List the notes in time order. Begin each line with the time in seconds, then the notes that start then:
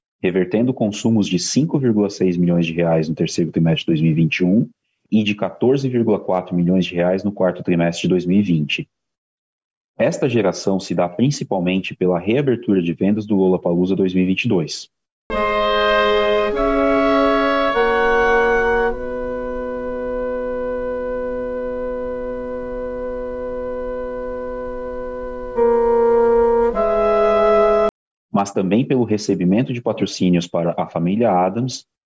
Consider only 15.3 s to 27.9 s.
15.30 G#3 G#4 C5 D#5
16.52 C#4 C#5 E5
17.70 A#3 F#4 F#5
18.90 B3 B4 D#5
25.55 A#3
26.72 G#3 G#4 E5